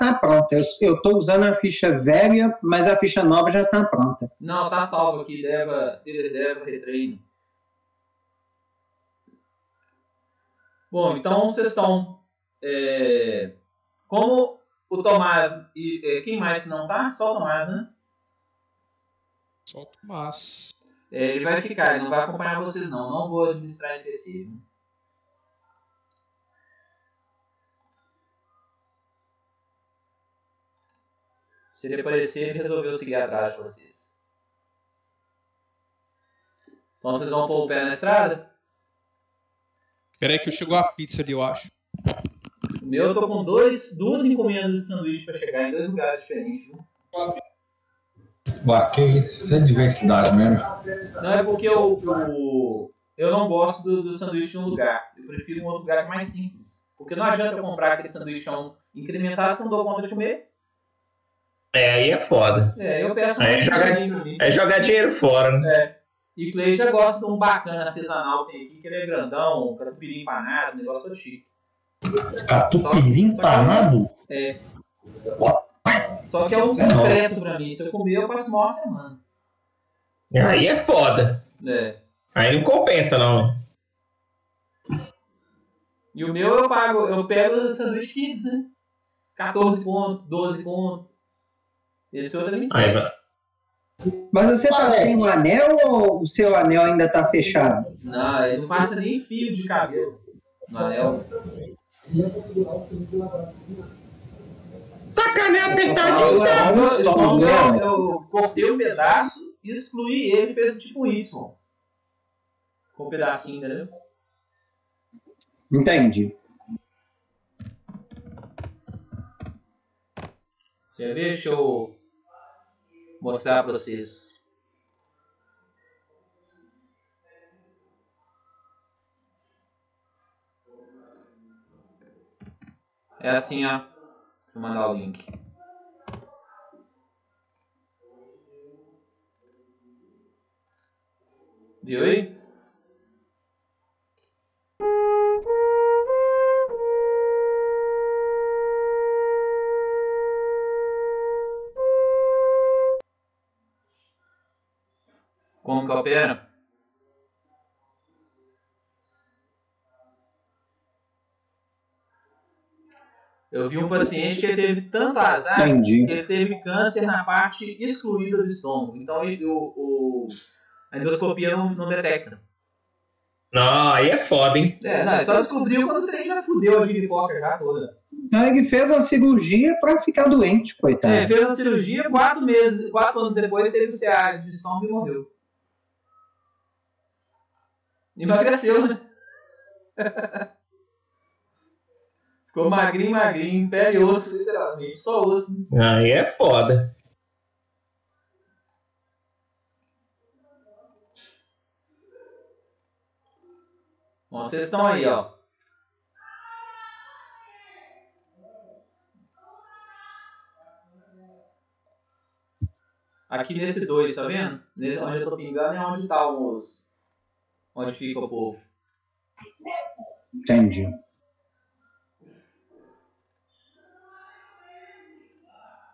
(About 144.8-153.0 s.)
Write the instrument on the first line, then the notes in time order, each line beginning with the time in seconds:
horn
144.80 G#4
145.45 A#4
146.06 C5
146.69 A#4
151.76 C5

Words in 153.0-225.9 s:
Como que opera? Eu vi um paciente que ele teve tanto azar Entendi. que ele teve câncer na parte excluída do estômago. Então ele- o, o- a endoscopia não, não detecta. Não, aí é foda, hein? É, não, ele só descobriu quando o trem já fudeu a giripoca já toda. Então ele fez uma cirurgia pra ficar doente, coitado. É, fez a cirurgia, quatro meses, quatro anos depois teve o CA de estômago e morreu. Emagreceu, né? Ficou magrinho, magrinho, pele e osso, literalmente, só osso. Aí é foda. Bom, vocês estão aí, ó. Aqui nesse 2, tá vendo? Nesse onde eu tô pingando é onde tá os. Onde fica o povo. Entendi.